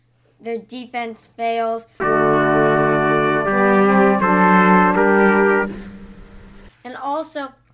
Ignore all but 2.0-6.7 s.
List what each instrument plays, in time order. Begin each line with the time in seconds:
2.00 cello D3, saxophone A3, trumpet F#4 D5
3.45 cello G3, saxophone B3, trumpet G4
3.85 saxophone C4
4.20 cello F#3, saxophone D4, trumpet A4 C5
4.95 cello G3, trumpet G4 A#4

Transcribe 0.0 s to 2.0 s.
their defense fails.